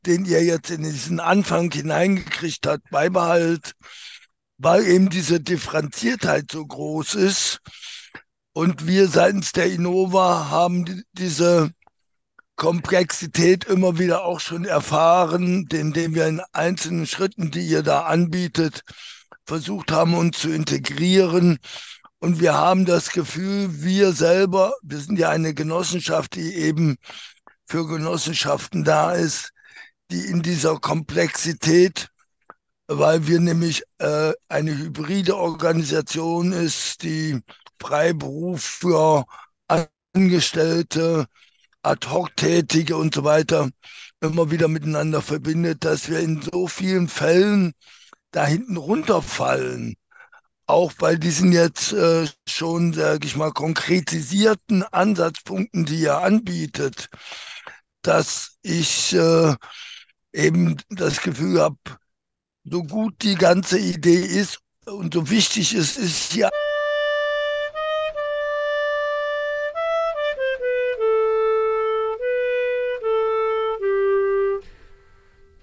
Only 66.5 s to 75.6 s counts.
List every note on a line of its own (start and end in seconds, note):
66.50 67.72 D5
67.72 68.13 D#5
68.14 69.74 D5
69.74 70.14 E5
70.14 70.34 D5
70.36 70.57 C5
70.59 70.97 B4
70.97 72.19 A4
72.19 73.00 B4
73.00 73.79 A4
73.79 74.60 G4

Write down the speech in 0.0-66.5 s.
den ihr jetzt in diesen Anfang hineingekriegt habt, beibehalt weil eben diese Differenziertheit so groß ist. Und wir seitens der Innova haben diese Komplexität immer wieder auch schon erfahren, indem wir in einzelnen Schritten, die ihr da anbietet, versucht haben, uns zu integrieren. Und wir haben das Gefühl, wir selber, wir sind ja eine Genossenschaft, die eben für Genossenschaften da ist, die in dieser Komplexität weil wir nämlich äh, eine hybride Organisation ist, die Freiberuf für Angestellte, Ad-hoc-Tätige und so weiter immer wieder miteinander verbindet, dass wir in so vielen Fällen da hinten runterfallen. Auch bei diesen jetzt äh, schon, sage ich mal, konkretisierten Ansatzpunkten, die ihr anbietet, dass ich äh, eben das Gefühl habe, so gut die ganze Idee ist und so wichtig es ist, hier